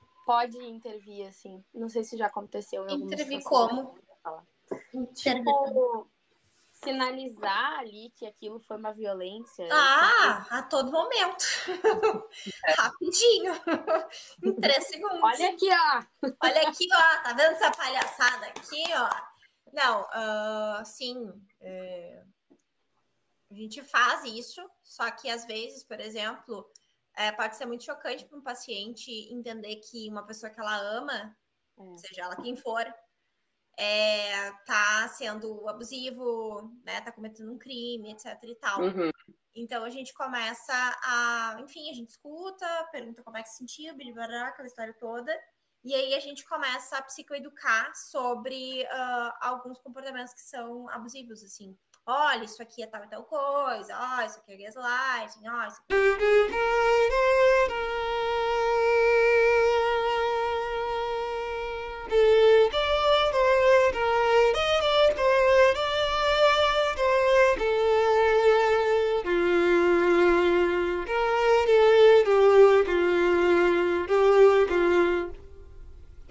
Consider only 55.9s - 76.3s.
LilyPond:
\new Staff \with { instrumentName = "violin" } { \time 4/4 \tempo 4 = 99 g'8 gis'8 ais'4 c''4 ais'4~ | ais'1~ | ais'2~ ais'16 a'4 d''8.~ | d''16 c''4 ais'4 dis''8 d''8 c''8.~ |
c''16 d''2 c''4 a'8.~ | a'2 f'2~ | f'4 ais'4 a'4 g'4 | f'2 g'4 f'4 | }